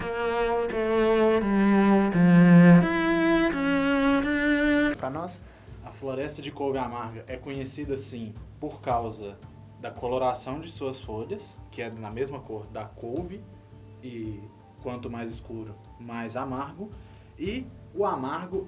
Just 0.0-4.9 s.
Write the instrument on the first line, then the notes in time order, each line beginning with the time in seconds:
cello
0.00 A#3
0.72 A3
1.41 G3
2.13 F3
2.81 E4
3.52 C#4
4.23 D4